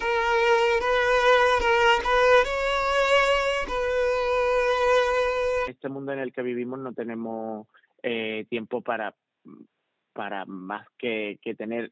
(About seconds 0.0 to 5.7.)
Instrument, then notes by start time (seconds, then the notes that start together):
violin
0.00 A#4
0.80 B4
1.60 A#4
2.04 B4
2.44 C#5
3.67 B4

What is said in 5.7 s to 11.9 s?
este mundo en el que vivimos no tenemos eh, tiempo para para más que, que tener